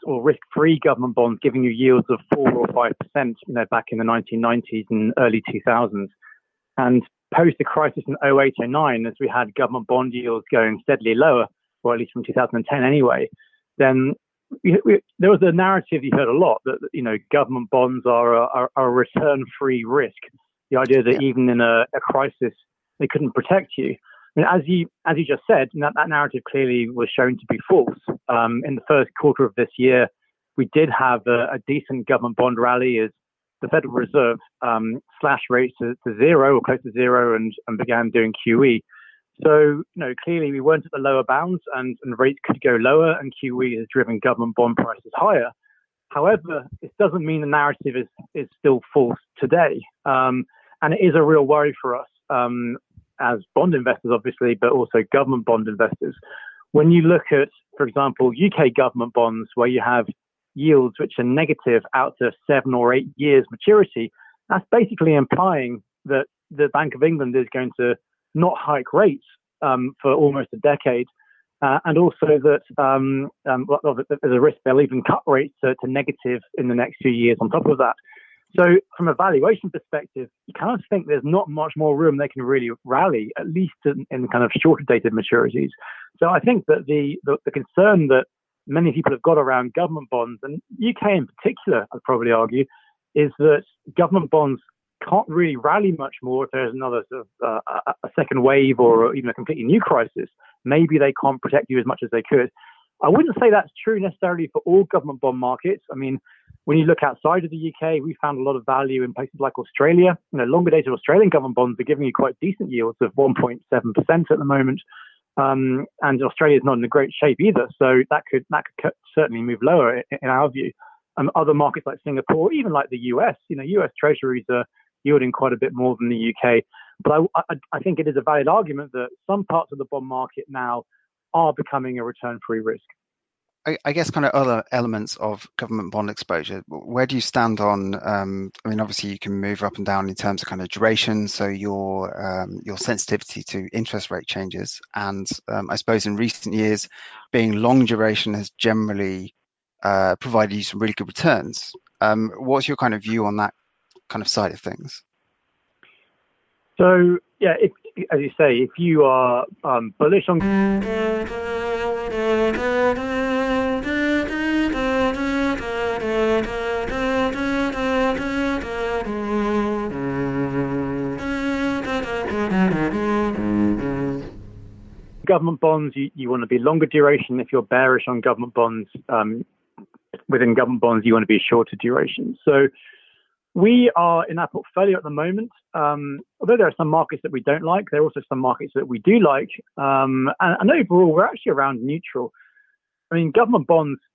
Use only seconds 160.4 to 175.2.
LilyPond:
\new Staff \with { instrumentName = "cello" } { \time 4/4 \tempo 4 = 139 g4 a4 ais2 | a4 b4 c'2 | d'4 dis'4 c'4 cis'4 | ais4 a4 ais4 c'4 |
cis'4 c'4 cis'4 ais4 | gis2 cis2~ | cis4 cis'4. c'8 ais8 gis8 | fis8 dis8 gis4 gis,4 cis4 | }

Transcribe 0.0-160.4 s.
or risk-free government bonds giving you yields of four or five percent, you know, back in the 1990s and early 2000s. And post the crisis in 08, 09, as we had government bond yields going steadily lower, or at least from 2010 anyway, then we, we, there was a narrative you heard a lot that you know government bonds are a, are, are a return-free risk. The idea that even in a, a crisis they couldn't protect you. I mean, as you as you just said, that, that narrative clearly was shown to be false. Um, in the first quarter of this year, we did have a, a decent government bond rally as the Federal Reserve um, slashed rates to, to, zero or close to zero and, and began doing QE. So, you know, clearly we weren't at the lower bounds and, and rates could go lower and QE has driven government bond prices higher. However, it doesn't mean the narrative is, is still false today. Um, and it is a real worry for us. Um, as bond investors, obviously, but also government bond investors. When you look at, for example, UK government bonds, where you have yields which are negative out to seven or eight years maturity, that's basically implying that the Bank of England is going to not hike rates um, for almost a decade. Uh, and also that um, um, there's a risk they'll even cut rates to, to negative in the next few years on top of that. So, from a valuation perspective, you kind of think there's not much more room they can really rally, at least in, in kind of shorter dated maturities. So, I think that the, the, the concern that many people have got around government bonds, and UK in particular, I'd probably argue, is that government bonds can't really rally much more if there's another sort of uh, a second wave or even a completely new crisis. Maybe they can't protect you as much as they could. I wouldn't say that's true necessarily for all government bond markets. I mean, when you look outside of the UK, we found a lot of value in places like Australia. You know, longer dated Australian government bonds are giving you quite decent yields of 1.7% at the moment. Um, and Australia is not in a great shape either. So that could that could certainly move lower in, our view. Um, other markets like Singapore, even like the US, you know, US treasuries are yielding quite a bit more than the UK. But I, I, I think it is a valid argument that some parts of the bond market now are becoming a return-free risk. I, I, guess kind of other elements of government bond exposure. Where do you stand on? Um, I mean, obviously you can move up and down in terms of kind of duration, so your um, your sensitivity to interest rate changes, and um, I suppose in recent years, being long duration has generally uh, provided you some really good returns. Um, what's your kind of view on that kind of side of things? So yeah, as you say, if you are um, bullish on